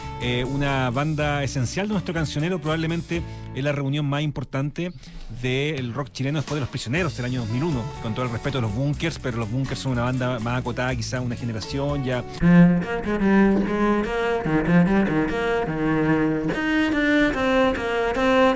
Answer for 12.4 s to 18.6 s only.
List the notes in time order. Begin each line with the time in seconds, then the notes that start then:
12.41 F3
12.83 A#3
13.04 G#3
13.20 G3
13.67 G#3
14.04 A#3
14.45 D#3
14.66 F3
14.86 G3
15.08 D#3
15.28 A#3
15.66 D#3
16.54 D#4
16.92 D4
17.34 C4
17.76 A#3
18.15 C4